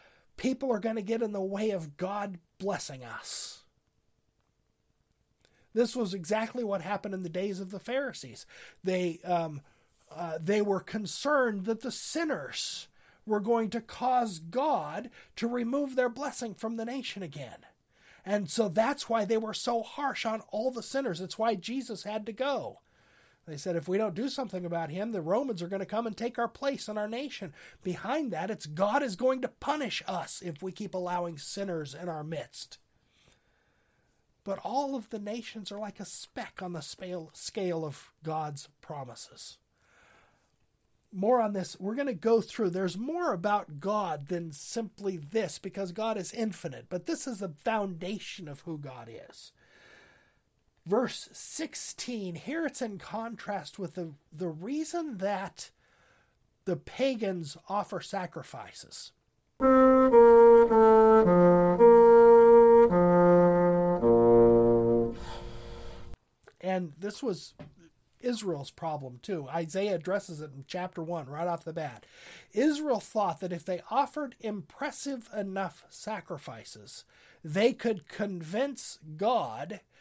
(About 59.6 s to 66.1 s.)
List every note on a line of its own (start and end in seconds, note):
59.60 60.10 C4
60.10 60.66 A#3
60.69 61.24 A3
61.24 61.77 F3
61.77 62.88 A#3
62.89 63.99 F3
63.99 65.10 A#2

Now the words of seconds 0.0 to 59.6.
people are going to get in the way of God blessing us. This was exactly what happened in the days of the Pharisees. They um, uh, they were concerned that the sinners were going to cause God to remove their blessing from the nation again. And so that's why they were so harsh on all the sinners. It's why Jesus had to go. They said if we don't do something about him, the Romans are going to come and take our place in our nation. Behind that, it's God is going to punish us if we keep allowing sinners in our midst. But all of the nations are like a speck on the scale of God's promises. More on this, we're going to go through. There's more about God than simply this because God is infinite, but this is the foundation of who God is verse 16 here it's in contrast with the, the reason that the pagans offer sacrifices